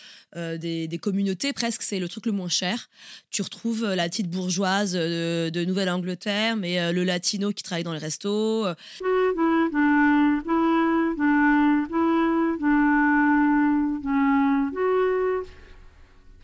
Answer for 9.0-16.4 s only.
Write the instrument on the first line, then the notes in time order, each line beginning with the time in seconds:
clarinet
9.00 F#4
9.33 E4
9.70 D4
10.44 E4
11.15 D4
11.89 E4
12.58 D4
14.01 C#4
14.72 F#4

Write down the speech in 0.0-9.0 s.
euh, des, communautés, presque, c'est le truc le moins cher. Tu retrouves la petite bourgeoise de, Nouvelle-Angleterre, mais le latino qui travaille dans les restos,